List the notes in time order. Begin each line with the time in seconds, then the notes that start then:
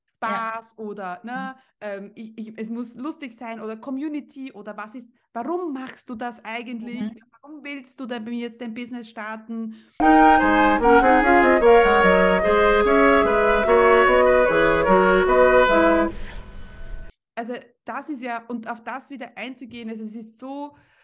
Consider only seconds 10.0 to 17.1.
10.00 D#4 A#4 G5
10.38 G#3 C5 G#5
10.79 A#3 C#4 A#4 F#5
11.01 C4 D#4 G#4
11.21 C#4 F4 F5
11.42 C4 D#5
11.60 A#3 A#4 C#5 F5
11.83 G#3 F#5
12.02 F#3 D#5
12.42 G#3 G#4 C5
12.84 C#4 C#5 E5
13.23 G#3 B4
13.64 A#3 F#4 C#5
14.06 B3 D#5
14.24 B4
14.45 E3 G#4 C#5
14.84 F#3 F#4 A#4
15.26 B3 B4 D#5
15.67 G#3 E4 E5